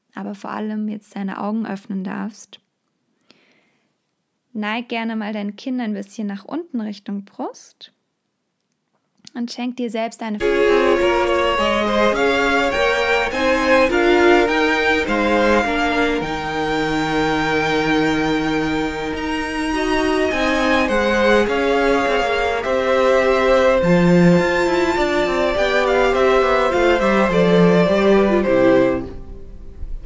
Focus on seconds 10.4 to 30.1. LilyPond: <<
  \new Staff \with { instrumentName = "violin" } { \time 4/4 \tempo 4 = 103 cis''2 dis''4 f''4 | g''4 gis''4 f''4 g''4 | f''2 g''2~ | g''2. ais''4~ |
ais''4 gis''4 fis''4 f''4~ | f''4 e''2 a''4~ | a''2 g''8 f''8 e''4 | f''8 e''8 d''2 c''4 | }
  \new Staff \with { instrumentName = "violin" } { \time 4/4 gis'4 ais'8 cis''4 c''8 cis''4~ | cis''4 c''4 ais'2 | c''4 ais'2.~ | ais'1 |
dis''2 c''4 cis''4~ | cis''4 c''2.~ | c''4 d''2 c''4~ | c''2~ c''8 b'8 g'4 | }
  \new Staff \with { instrumentName = "viola" } { \time 4/4 f'2 gis'2 | ais'4 dis'4 f'4 dis'4~ | dis'4 d'4 dis'2~ | dis'1 |
fis'4 dis'4 gis'2~ | gis'4 g'2 f'4~ | f'2 g'2 | f'8 g'8 a'4 g'8. f'16 e'4 | }
  \new Staff \with { instrumentName = "cello" } { \time 4/4 cis'8 c'8 ais4 gis4 cis'4 | ais4 c'4 d'4 dis'4 | gis4 ais4 dis2~ | dis2. dis'4~ |
dis'4 c'4 gis4 cis'4 | c'16 ais8. c'2 f4 | f'8 e'8 d'8 c'8 b4 c'8 b8 | a8 g8 f4 g4 c4 | }
>>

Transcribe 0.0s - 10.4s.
aber vor allem jetzt deine Augen öffnen darfst. Neig gerne mal dein Kinn ein bisschen nach unten Richtung Brust und schenk dir selbst eine